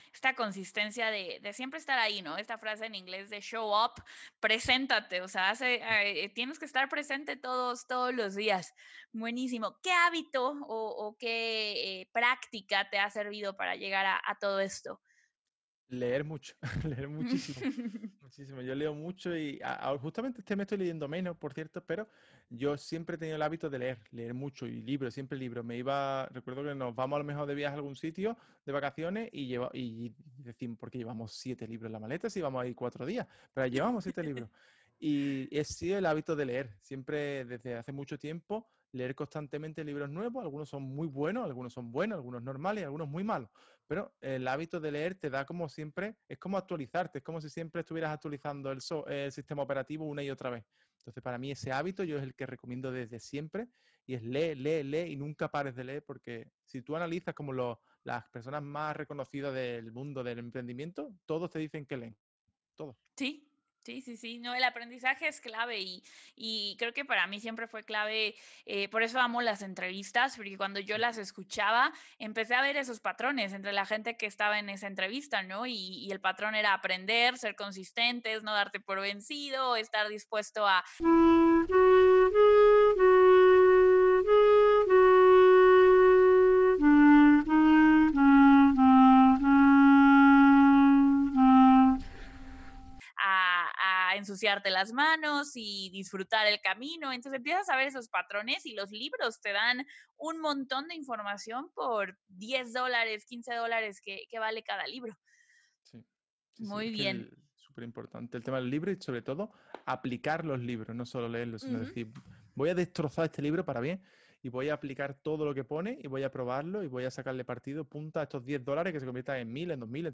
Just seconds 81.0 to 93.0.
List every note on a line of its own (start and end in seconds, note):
81.00 81.65 E4
81.68 82.30 F#4
82.30 82.95 G#4
82.95 84.23 F#4
84.23 84.86 G#4
84.86 86.78 F#4
86.78 87.42 D4
87.45 88.10 D#4
88.12 88.73 C#4
88.73 89.38 C4
89.39 91.32 C#4
91.32 91.96 C4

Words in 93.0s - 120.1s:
a, a ensuciarte las manos y disfrutar el camino. Entonces empiezas a ver esos patrones y los libros te dan un montón de información por 10 dólares, 15 dólares que, que vale cada libro. Muy bien. Súper importante el tema del libro y sobre todo aplicar los libros, no solo leerlos, sino decir, voy a destrozar este libro para bien y voy a aplicar todo lo que pone y voy a probarlo y voy a sacarle partido, punta a estos 10 dólares que se conviertan en 1000, en 2000, en